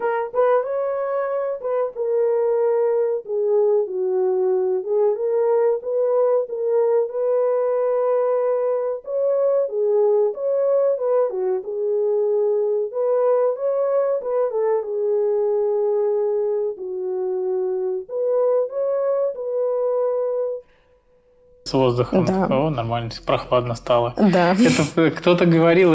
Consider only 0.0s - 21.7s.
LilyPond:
\new Staff \with { instrumentName = "horn" } { \time 4/4 \tempo 4 = 93 ais'8 b'8 cis''4. b'8 ais'4~ | ais'4 gis'4 fis'4. gis'8 | ais'4 b'4 ais'4 b'4~ | b'2 cis''4 gis'4 |
cis''4 b'8 fis'8 gis'2 | b'4 cis''4 b'8 a'8 gis'4~ | gis'2 fis'2 | b'4 cis''4 b'2 | }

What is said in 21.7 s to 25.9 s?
с воздухом. Да. О, нормально, прохладно стало. Да. Это кто-то говорил